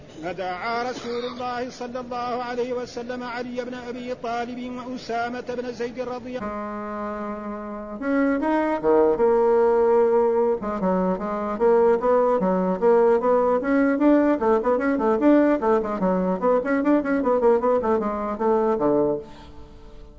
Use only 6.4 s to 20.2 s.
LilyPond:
\new Staff \with { instrumentName = "bassoon" } { \time 4/4 \tempo 4 = 150 gis1 | cis'4 dis'4 dis4 ais4~ | ais2~ ais8 gis8 fis4 | gis4 ais4 b4 fis4 |
ais4 b4 cis'4 d'4 | a8 b8 cis'8 a8 d'4 a8 gis8 | fis4 b8 cis'8 d'8 cis'8 b8 ais8 | b8 a8 gis4 a4 d4 | }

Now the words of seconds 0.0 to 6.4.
فدعا رسول الله صلى الله عليه وسلم علي بن أبي طالب وأسامة بن زيد رضي